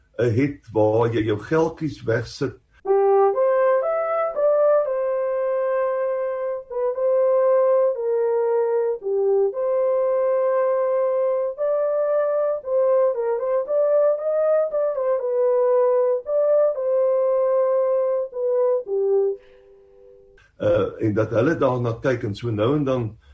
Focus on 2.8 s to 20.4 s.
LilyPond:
\new Staff \with { instrumentName = "horn" } { \time 4/4 \tempo 4 = 116 g'4 c''4 e''4 d''4 | c''2.~ c''8 b'8 | c''2 ais'2 | g'4 c''2.~ |
c''4 d''2 c''4 | ais'8 c''8 d''4 dis''4 d''8 c''8 | b'2 d''4 c''4~ | c''2 b'4 g'4 | }